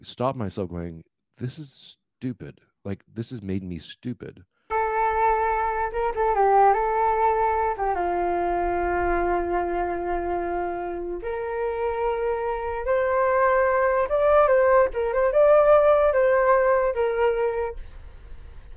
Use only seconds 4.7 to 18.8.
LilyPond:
\new Staff \with { instrumentName = "flute" } { \time 4/4 \tempo 4 = 147 a'2. ais'8 a'8 | g'4 a'2~ a'8 g'8 | f'1~ | f'1 |
ais'1 | c''2. d''4 | c''4 ais'8 c''8 d''2 | c''2 ais'2 | }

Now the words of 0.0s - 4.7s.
stopped myself going, "This is stupid. Like this has made me stupid."